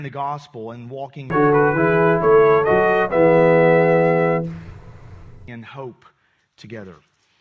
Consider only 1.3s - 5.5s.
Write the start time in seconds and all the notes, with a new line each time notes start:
1.30 D3 F#4 A4 C#5
1.53 B4
1.73 E3 E4 G#4
2.20 A3 A4 C#5
2.64 F#3 F#4 D#5
3.09 E3 B3 G#4 E5